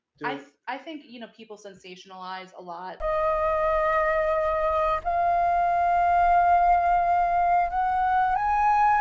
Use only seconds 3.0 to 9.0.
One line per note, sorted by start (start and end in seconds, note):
3.00 5.00 D#5
5.03 7.70 F5
7.70 8.35 F#5
8.35 9.01 G#5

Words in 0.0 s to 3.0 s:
Do- I th- I think you know people sensationalize a lot.